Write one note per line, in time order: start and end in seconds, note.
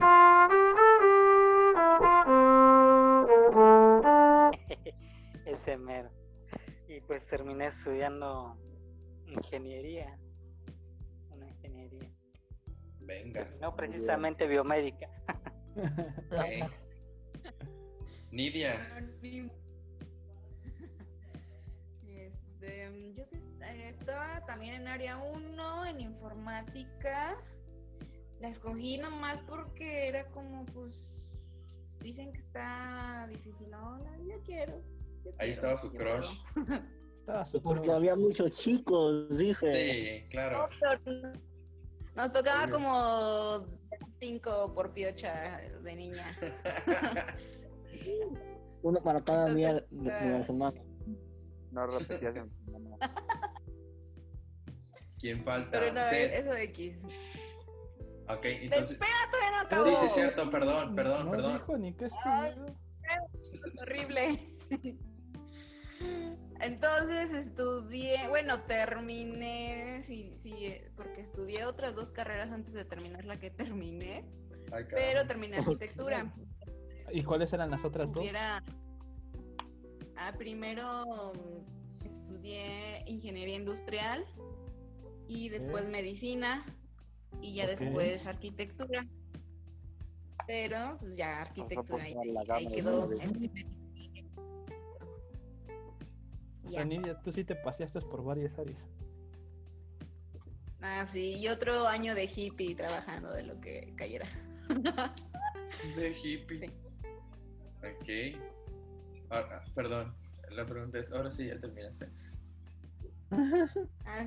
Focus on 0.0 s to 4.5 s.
0.00 0.49 F4
0.49 0.74 G4
0.76 1.00 A4
1.00 1.75 G4
1.75 2.01 E4
2.02 2.26 F4
2.26 3.26 C4
3.27 3.52 A#3
3.52 4.02 A3
4.02 4.53 D4